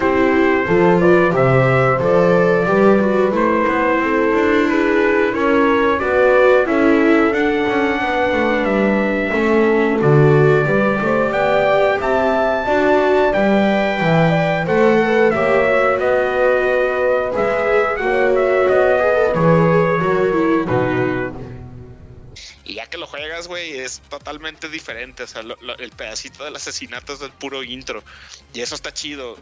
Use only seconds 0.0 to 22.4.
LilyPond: <<
  \new Staff \with { instrumentName = "trumpet" } { \time 4/4 \tempo 4 = 90 c''4. d''8 e''4 d''4~ | d''4 c''2 b'4 | cis''4 d''4 e''4 fis''4~ | fis''4 e''2 d''4~ |
d''4 g''4 a''2 | g''2 fis''4 e''4 | dis''2 e''4 fis''8 e''8 | dis''4 cis''2 b'4 | }
  \new Staff \with { instrumentName = "horn" } { \time 4/4 g'4 a'8 b'8 c''2 | b'2 a'4 gis'4 | ais'4 b'4 a'2 | b'2 a'2 |
b'8 c''8 d''4 e''4 d''4~ | d''4 e''8 d''8 c''8 b'8 cis''4 | b'2. cis''4~ | cis''8 b'4. ais'4 fis'4 | }
  \new Staff \with { instrumentName = "viola" } { \time 4/4 e'4 f'4 g'4 a'4 | g'8 fis'8 e'2.~ | e'4 fis'4 e'4 d'4~ | d'2 cis'4 fis'4 |
g'2. fis'4 | b'2 a'4 g'8 fis'8~ | fis'2 gis'4 fis'4~ | fis'8 gis'16 a'16 gis'4 fis'8 e'8 dis'4 | }
  \new Staff \with { instrumentName = "double bass" } { \time 4/4 c'4 f4 c4 f4 | g4 a8 b8 c'8 d'4. | cis'4 b4 cis'4 d'8 cis'8 | b8 a8 g4 a4 d4 |
g8 a8 b4 c'4 d'4 | g4 e4 a4 ais4 | b2 gis4 ais4 | b4 e4 fis4 b,4 | }
>>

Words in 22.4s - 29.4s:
Y ya que lo juegas, güey, es totalmente diferente. O sea, el pedacito del asesinato es del puro intro. Y eso está chido.